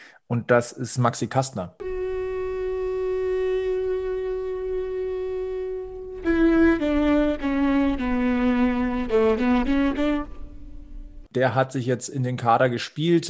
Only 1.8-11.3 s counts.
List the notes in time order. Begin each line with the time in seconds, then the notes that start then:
1.80 F#4
6.24 E4
6.79 D4
7.41 C#4
7.98 B3
9.09 A3
9.38 B3
9.65 C#4
9.96 D4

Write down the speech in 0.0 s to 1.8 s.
und das ist Maxi Kastner.